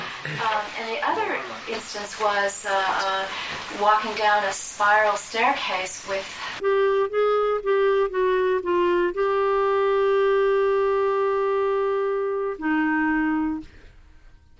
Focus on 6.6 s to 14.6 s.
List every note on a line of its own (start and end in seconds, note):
6.60 7.09 G4
7.09 7.60 G#4
7.63 8.10 G4
8.10 8.60 F#4
8.62 9.13 F4
9.14 12.57 G4
12.58 13.60 D#4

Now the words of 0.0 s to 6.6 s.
Um, and the other instance was uh, uh, walking down a spiral staircase with